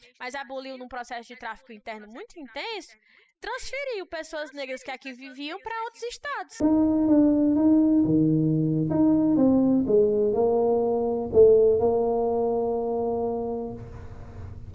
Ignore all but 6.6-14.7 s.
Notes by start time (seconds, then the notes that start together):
6.60 D#4
7.07 D4
7.55 D#4
8.05 D#3
8.90 D#4
9.36 C4
9.86 G#3
10.33 A#3
11.32 A3
11.79 A#3